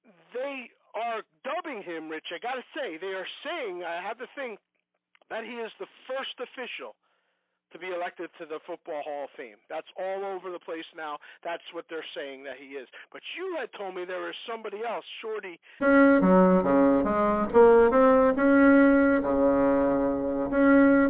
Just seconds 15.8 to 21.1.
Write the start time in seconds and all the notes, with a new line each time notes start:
15.80 C#4
16.21 F#3
16.63 C#3
17.04 G#3
17.53 A#3
17.91 C4
18.36 C#4
19.22 C#3
20.50 C#4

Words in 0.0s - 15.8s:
they are dubbing him, Rich. I got to say, they are saying I have the thing that he is the first official to be elected to the Football Hall of Fame. That's all over the place now. That's what they're saying that he is. But you had told me there was somebody else, Shorty,